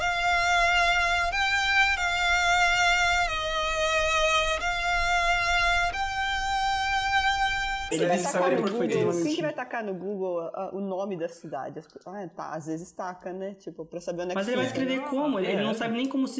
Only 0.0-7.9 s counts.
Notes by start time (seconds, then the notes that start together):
0.00 F5
1.31 G5
1.97 F5
3.27 D#5
4.60 F5
5.93 G5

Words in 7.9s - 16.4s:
ele que vai descobre tacar que no foi Google? tudo Quem que vai tacar no Google o nome da cidade? As pessoas- Ah, tá, às vezes taca, né? Tipo, pra saber onde é Mas que ele vai escrever como? Ele, ele é. não sabe nem como se